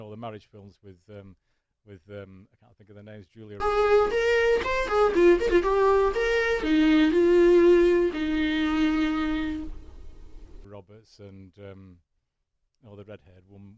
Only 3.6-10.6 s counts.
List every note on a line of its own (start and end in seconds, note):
3.60 4.10 G#4
4.11 4.61 A#4
4.64 4.87 C5
4.87 5.12 G#4
5.14 5.39 F4
5.40 5.50 A#4
5.50 5.62 F4
5.62 6.12 G4
6.15 6.62 A#4
6.62 7.11 D#4
7.11 8.11 F4
8.13 9.63 D#4